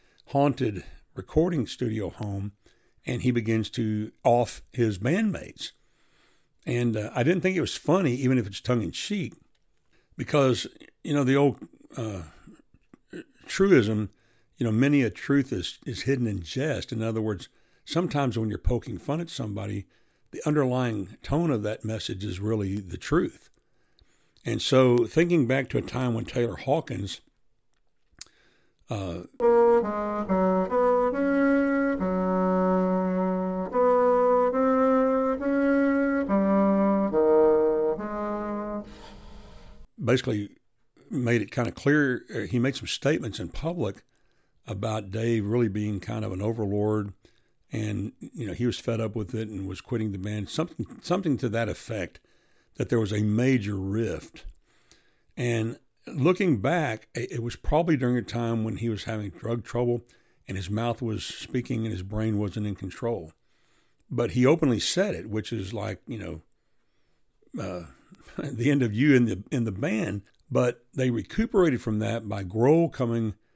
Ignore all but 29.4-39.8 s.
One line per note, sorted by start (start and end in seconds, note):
29.40 29.81 A#3
29.81 30.24 G#3
30.28 30.69 F#3
30.69 31.11 B3
31.11 31.97 C#4
31.99 33.70 F#3
33.71 34.51 B3
34.51 35.37 C4
35.39 36.25 C#4
36.28 37.10 G3
37.10 37.96 D#3
37.97 38.82 G#3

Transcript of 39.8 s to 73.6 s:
basically made it kind of clear, uh, he made some statements in public about Dave really being kind of an overlord, and you know he was fed up with it and was quitting the band. Something, something to that effect, that there was a major rift and looking back, it was probably during a time when he was having drug trouble and his mouth was speaking and his brain wasn't in control. But he openly said it, which is like, you know, uh, the end of you in the in the band. But they recuperated from that by Grohl coming